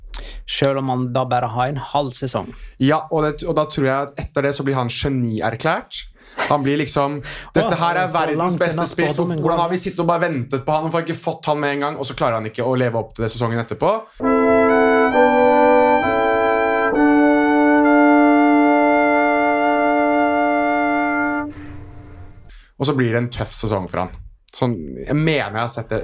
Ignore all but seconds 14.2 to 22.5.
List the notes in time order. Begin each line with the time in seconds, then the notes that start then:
14.20 C4 E4 A4 E5
14.69 F#5
15.12 B3 D4 B4 G5
16.01 C#4 E4 A4
16.93 D4 F#5
17.83 F5